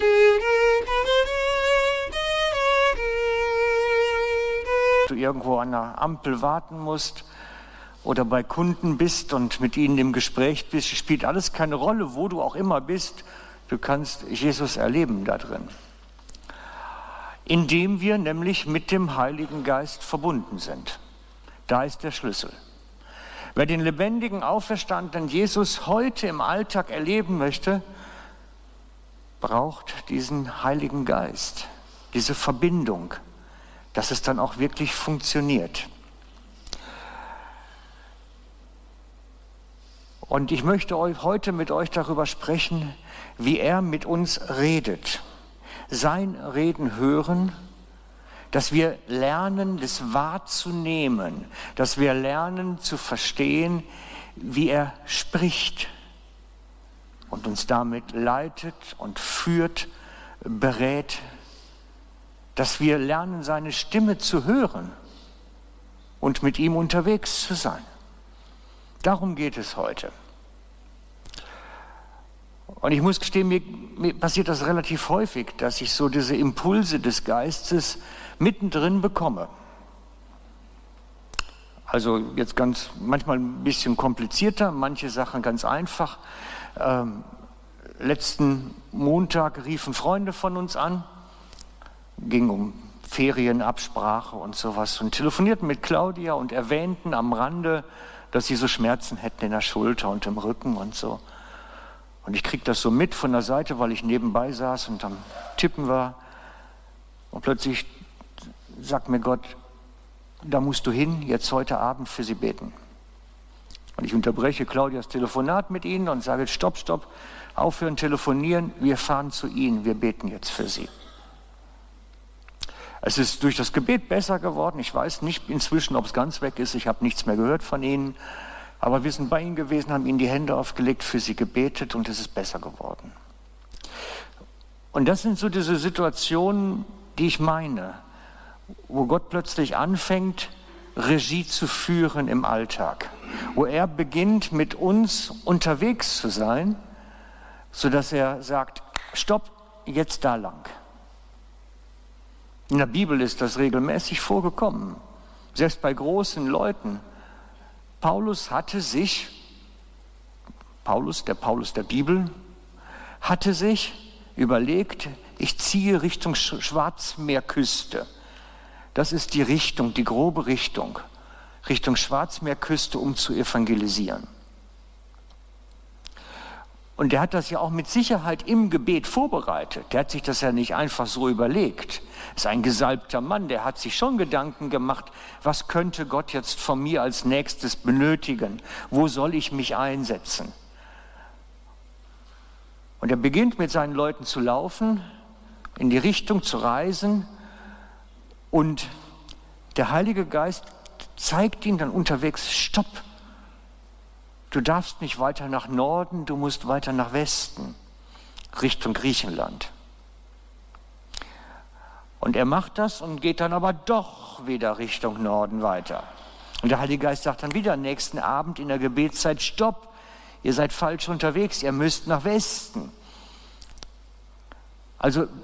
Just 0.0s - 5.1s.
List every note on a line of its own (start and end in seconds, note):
0.00 0.40 G#4
0.40 0.82 A#4
0.86 1.04 B4
1.04 1.25 C5
1.25 2.10 C#5
2.12 2.52 D#5
2.52 2.95 C#5
2.95 4.64 A#4
4.65 5.07 B4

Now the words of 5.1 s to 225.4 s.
du irgendwo an der Ampel warten musst oder bei Kunden bist und mit ihnen im Gespräch bist, spielt alles keine Rolle, wo du auch immer bist. Du kannst Jesus erleben da drin. Indem wir nämlich mit dem Heiligen Geist verbunden sind. Da ist der Schlüssel. Wer den lebendigen, auferstandenen Jesus heute im Alltag erleben möchte, braucht diesen Heiligen Geist, diese Verbindung, dass es dann auch wirklich funktioniert. Und ich möchte euch heute mit euch darüber sprechen, wie er mit uns redet. Sein Reden hören dass wir lernen, das wahrzunehmen, dass wir lernen zu verstehen, wie er spricht und uns damit leitet und führt, berät, dass wir lernen, seine Stimme zu hören und mit ihm unterwegs zu sein. Darum geht es heute. Und ich muss gestehen, mir, mir, passiert das relativ häufig, dass ich so diese Impulse des Geistes mittendrin bekomme. Also jetzt ganz, manchmal ein bisschen komplizierter, manche Sachen ganz einfach. Ähm, letzten Montag riefen Freunde von uns an, ging um Ferienabsprache und sowas und telefonierten mit Claudia und erwähnten am Rande, dass sie so Schmerzen hätten in der Schulter und im Rücken und so. Und ich krieg das so mit von der Seite, weil ich nebenbei saß und am Tippen war. Und plötzlich sagt mir Gott, da musst du hin, jetzt heute Abend für sie beten. Und ich unterbreche Claudias Telefonat mit ihnen und sage, stopp, stopp, aufhören, telefonieren, wir fahren zu ihnen, wir beten jetzt für sie. Es ist durch das Gebet besser geworden. Ich weiß nicht inzwischen, ob es ganz weg ist. Ich habe nichts mehr gehört von ihnen. Aber wir sind bei ihnen gewesen, haben ihnen die Hände aufgelegt, für sie gebetet und es ist besser geworden. Und das sind so diese Situationen, die ich meine, wo Gott plötzlich anfängt, Regie zu führen im Alltag, wo er beginnt, mit uns unterwegs zu sein, sodass er sagt, stopp, jetzt da lang. In der Bibel ist das regelmäßig vorgekommen, selbst bei großen Leuten Paulus hatte sich, Paulus, der Paulus der Bibel, hatte sich überlegt, ich ziehe Richtung Schwarzmeerküste. Das ist die Richtung, die grobe Richtung, Richtung Schwarzmeerküste, um zu evangelisieren. Und der hat das ja auch mit Sicherheit im Gebet vorbereitet. Der hat sich das ja nicht einfach so überlegt. Das ist ein gesalbter Mann, der hat sich schon Gedanken gemacht, was könnte Gott jetzt von mir als nächstes benötigen? Wo soll ich mich einsetzen? Und er beginnt mit seinen Leuten zu laufen, in die Richtung zu reisen und der Heilige Geist zeigt ihm dann unterwegs, stopp, Du darfst nicht weiter nach Norden, du musst weiter nach Westen, Richtung Griechenland. Und er macht das und geht dann aber doch wieder Richtung Norden weiter. Und der Heilige Geist sagt dann wieder nächsten Abend in der Gebetszeit, stopp, ihr seid falsch unterwegs, ihr müsst nach Westen. Also